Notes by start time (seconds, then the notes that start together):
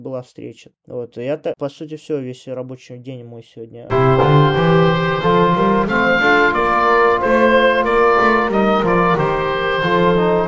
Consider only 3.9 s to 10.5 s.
3.90 C3 E4 G4 C5
4.19 D3 F4
4.55 E3 G4
5.20 F3 F4 A4
5.55 G3 A#4
5.86 A3 C4 C5 F5
6.20 D4 F4 A4
6.52 A#3 A#4 D5
7.19 A3 C5
7.83 A#3 A#4 D5
8.20 A3
8.47 G3 D#4 D#5
8.83 F3 F4 D5
9.17 D#3 G4 C5
9.82 F3 F4 A4
10.16 D#4